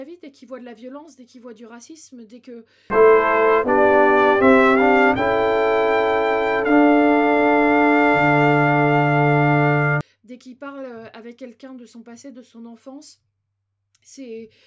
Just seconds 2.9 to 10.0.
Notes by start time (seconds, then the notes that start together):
2.90 A3 E4 A4 C5
3.63 B3 D4 G4 D5
4.38 C4 E5
4.76 D4 F5
5.15 C#4 E4 A4 G5
6.64 D4 F5
8.14 D3